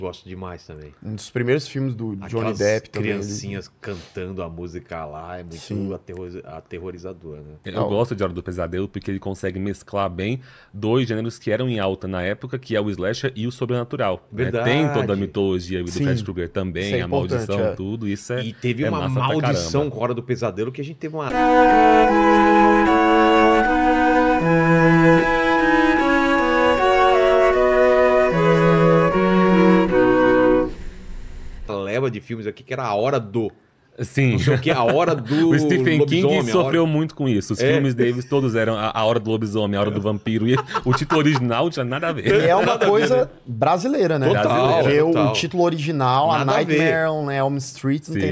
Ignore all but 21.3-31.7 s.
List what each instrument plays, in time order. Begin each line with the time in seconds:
21.30 cello B3, clarinet D#4, violin B4, flute F#5
21.71 cello A3
22.07 cello G#3, clarinet E4, flute G#5
22.85 cello A3, violin C#5, flute F#5
23.63 cello B3, clarinet D#4, violin B4
24.40 cello E3, clarinet E4, flute G#5
25.21 cello E4
25.59 cello D#4
25.99 cello C#4, violin C#5
26.39 cello B3
26.77 cello A#3, clarinet F#4, flute F#5
27.13 flute E5
27.52 cello B3, violin B4, flute D#5
28.31 cello E3, clarinet G#4, flute C#5
29.10 cello F#3, clarinet F#4, violin A#4
29.49 clarinet E4
29.87 cello B2, clarinet D#4, violin F#4, flute B4